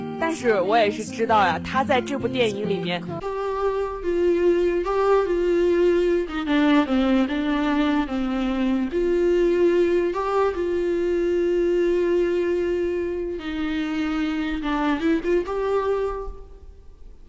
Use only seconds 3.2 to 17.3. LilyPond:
\new Staff \with { instrumentName = "viola" } { \time 4/4 \tempo 4 = 147 g'2 f'2 | g'4 f'2~ f'8 dis'8 | d'4 c'4 d'2 | c'2 f'2~ |
f'4 g'4 f'2~ | f'1~ | f'4 dis'2. | d'4 e'8 f'8 g'2 | }